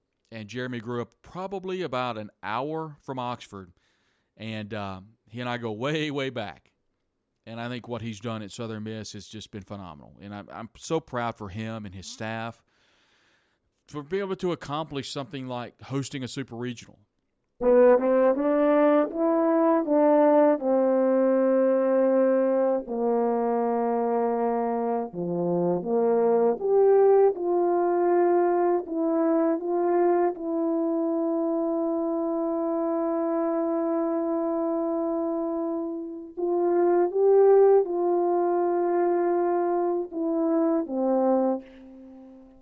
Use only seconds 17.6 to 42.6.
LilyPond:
\new Staff \with { instrumentName = "horn" } { \time 4/4 \tempo 4 = 80 b8 c'8 d'4 e'4 d'4 | c'2. ais4~ | ais2 f4 ais4 | g'4 f'2 e'4 |
f'4 e'2.~ | e'1~ | e'4 f'4 g'4 f'4~ | f'2 e'4 c'4 | }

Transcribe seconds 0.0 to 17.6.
and Jeremy grew up probably about an hour from Oxford, and um, he and I go way, way back. And I think what he's done at Southern Miss has just been phenomenal, and I'm, I'm so proud for him and his staff for being able to accomplish something like hosting a super regional.